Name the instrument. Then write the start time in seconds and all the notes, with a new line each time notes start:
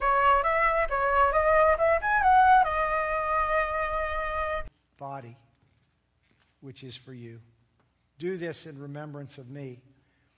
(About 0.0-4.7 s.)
flute
0.01 C#5
0.43 E5
0.89 C#5
1.32 D#5
1.78 E5
2.01 G#5
2.22 F#5
2.64 D#5